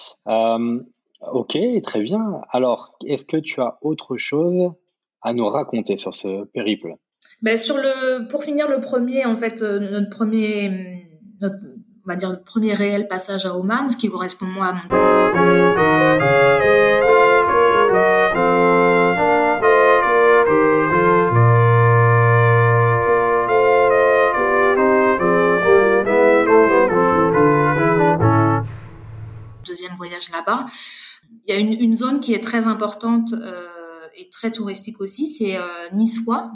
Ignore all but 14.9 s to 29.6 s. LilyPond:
<<
  \new Staff \with { instrumentName = "trumpet" } { \time 4/4 \tempo 4 = 140 gis'4 cis''4 dis''4 f''4 | dis''4 f''4 cis''4 dis''4 | f''2. dis''4 | d''4 c''2 d''4~ |
d''1 | f''4 dis''4 d''4 c''4 | d''2 e''4 c''4 | a'4 b'2 a'4 | }
  \new Staff \with { instrumentName = "horn" } { \time 4/4 dis'4 gis'4 ais'8 c''8 cis''4 | c''2 ais'2 | a'2 ais'4 c''4 | ais'2 a'4 ais'4~ |
ais'1 | c''2 g'2 | gis'4 g'8 f'8 e'2 | a'2 gis'4 e'4 | }
  \new Staff \with { instrumentName = "trombone" } { \time 4/4 c'4 cis'4 fis'4 gis'4~ | gis'4 f'2 fis'4 | c'2 d'4 f'4~ | f'4 g'4 f'2~ |
f'1~ | f'2. dis'4 | c'4 ais4 b4 a8 b8 | c'4 f'4 e'8 d'8 cis'4 | }
  \new Staff \with { instrumentName = "tuba" } { \time 4/4 fis4 f4 dis4 cis4 | gis4 a4 ais8 gis8 fis4 | f2 ais4 a4 | ais4 dis4 f4 ais,4~ |
ais,2. ais4 | a2 b4 c'4 | f4 g4 gis4 a8 g8 | f8 e8 d4 e4 a,4 | }
>>